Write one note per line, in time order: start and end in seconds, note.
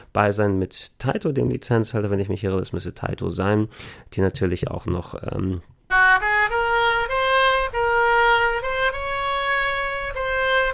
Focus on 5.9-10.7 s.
5.90 6.19 F#4
6.20 6.50 G#4
6.50 7.08 A#4
7.08 7.69 C5
7.73 8.62 A#4
8.62 8.92 C5
8.92 10.13 C#5
10.15 10.73 C5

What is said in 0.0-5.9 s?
Beisein mit Taito, dem Lizenzhalter, wenn ich mich irre, das müsste Taito sein, die natürlich auch noch ähm,